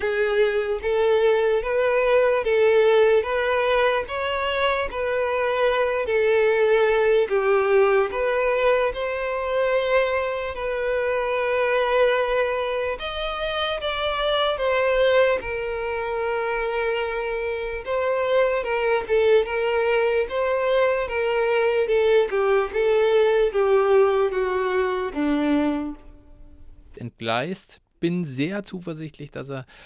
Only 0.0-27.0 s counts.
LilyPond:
\new Staff \with { instrumentName = "violin" } { \time 4/4 \tempo 4 = 74 gis'4 a'4 b'4 a'4 | b'4 cis''4 b'4. a'8~ | a'4 g'4 b'4 c''4~ | c''4 b'2. |
dis''4 d''4 c''4 ais'4~ | ais'2 c''4 ais'8 a'8 | ais'4 c''4 ais'4 a'8 g'8 | a'4 g'4 fis'4 d'4 | }